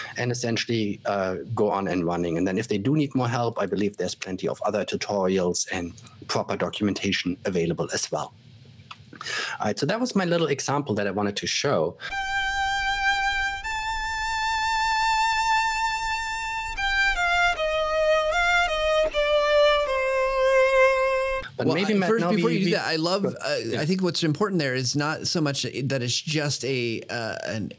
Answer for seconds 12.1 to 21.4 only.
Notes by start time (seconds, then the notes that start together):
12.10 G5
13.63 A5
16.76 G5
17.15 F5
17.56 D#5
18.32 F5
18.67 D#5
19.13 D5
19.86 C5